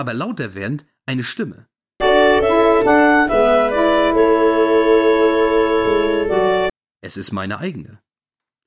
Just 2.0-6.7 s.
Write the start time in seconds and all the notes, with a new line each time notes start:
2.00 D4 F#4 A4 D5
2.39 C#4 E5
2.46 E4
2.83 D4 F#5
3.28 G#3 B3 B4 E5
3.70 E4 D5
4.13 A3 A4 C#5
5.84 G#3
6.27 F#3 F#4 D5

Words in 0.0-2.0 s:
aber lauter werdend, eine Stimme.